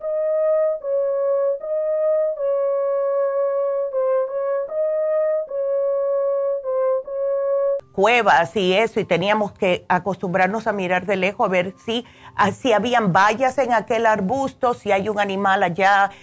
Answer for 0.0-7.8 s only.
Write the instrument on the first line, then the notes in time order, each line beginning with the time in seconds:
horn
0.00 D#5
0.80 C#5
1.60 D#5
2.36 C#5
3.92 C5
4.28 C#5
4.68 D#5
5.47 C#5
6.63 C5
7.04 C#5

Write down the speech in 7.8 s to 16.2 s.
cuevas y eso, y teníamos que acostumbrarnos a mirar de lejos a ver si, ah, si habían vallas en aquel arbusto, si hay un animal allá